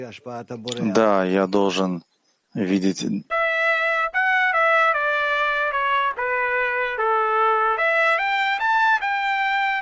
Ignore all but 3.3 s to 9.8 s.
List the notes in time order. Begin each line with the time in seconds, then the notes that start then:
3.30 E5
4.13 F#5
4.53 E5
4.93 D5
5.72 C#5
6.17 B4
6.98 A4
7.77 E5
8.18 G5
8.59 A5
9.01 G5